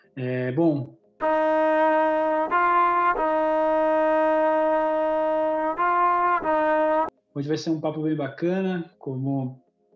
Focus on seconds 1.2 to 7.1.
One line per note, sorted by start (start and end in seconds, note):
1.21 2.50 D#4
2.50 3.15 F4
3.16 5.77 D#4
5.77 6.42 F4
6.43 7.08 D#4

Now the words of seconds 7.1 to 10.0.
hoje vai ser um papo bem bacana, como